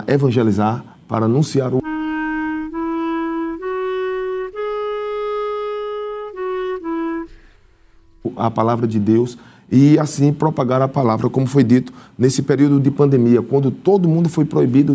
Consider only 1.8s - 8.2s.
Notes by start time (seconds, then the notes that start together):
1.80 D#4
2.70 E4
3.58 F#4
4.52 G#4
6.33 F#4
6.79 E4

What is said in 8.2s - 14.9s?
a palavra de Deus e assim propagar a palavra, como foi dito nesse período de pandemia, quando todo mundo foi proibido